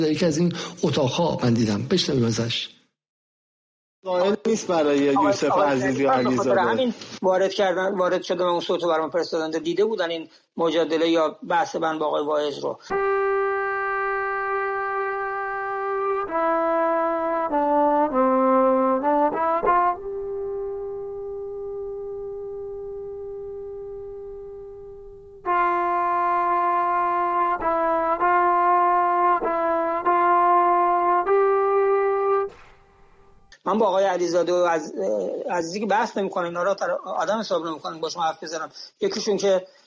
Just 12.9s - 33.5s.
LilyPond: \new Staff \with { instrumentName = "trombone" } { \time 4/4 \tempo 4 = 98 g'1~ | g'4. e'2 d'8~ | d'8 c'4. d'8 e'8 f'8 g'8~ | g'1~ |
g'1~ | g'8 f'2.~ f'8 | e'4 f'2 e'4 | f'2 g'2 | }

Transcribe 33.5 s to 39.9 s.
من با آقای علیزاده و از عزیزی که بحث نمی‌کنم اینا رو آدم حساب نمی‌کنم با شما حرف بزنم. یکیشون که